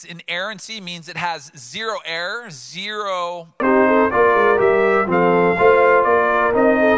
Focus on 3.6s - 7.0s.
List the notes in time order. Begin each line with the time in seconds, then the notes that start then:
3.60 C4 D#4 G4 C5
3.87 A4
4.10 A#3 F4 A#4 D5
4.34 G#3
4.57 G3 G4 E5
5.06 F3 C4 A4 F5
5.57 A3 F4 C5
6.04 A#3 A#4 D5
6.53 C4 D#4 D#5
6.80 A4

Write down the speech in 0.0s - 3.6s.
inerrancy means it has zero error, zero